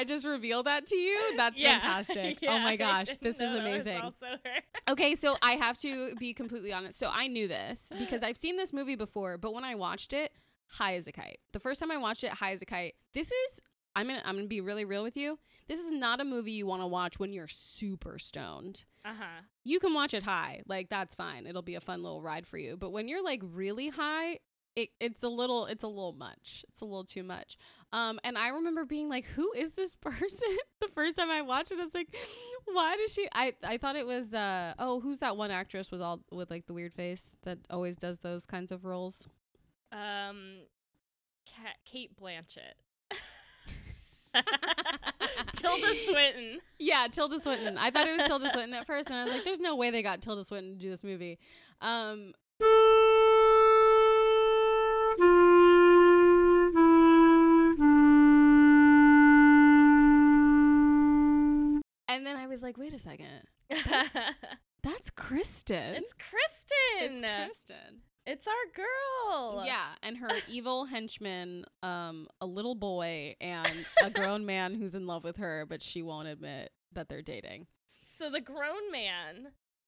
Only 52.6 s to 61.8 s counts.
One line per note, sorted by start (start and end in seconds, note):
52.60 55.17 A4
55.18 56.72 F4
56.72 57.74 E4
57.76 61.82 D4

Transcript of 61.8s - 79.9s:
and then I was like, "Wait a second, that's Kristen." it's Kristen. It's Kristen. It's our girl. Yeah, and her evil henchman, um, a little boy and a grown man who's in love with her, but she won't admit that they're dating. So the grown man